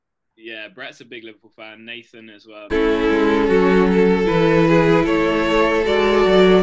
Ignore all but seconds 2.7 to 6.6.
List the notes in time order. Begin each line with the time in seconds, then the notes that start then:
2.70 A3 C#4 E4 A4
3.09 G#3
3.47 F#3 F#4
3.91 A4
4.25 E3 E4 B4
4.68 G#4
5.03 A3 A4 C#5
5.84 G#3 F#4 D5
6.25 F#3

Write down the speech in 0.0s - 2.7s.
Yeah, Brett's a big Liverpool fan. Nathan as well.